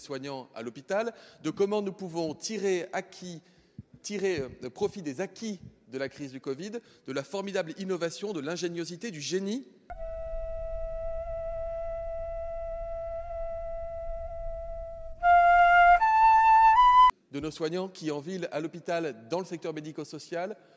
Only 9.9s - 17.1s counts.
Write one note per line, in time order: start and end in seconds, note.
9.90 15.21 E5
15.21 15.97 F5
15.99 16.75 A5
16.75 17.10 B5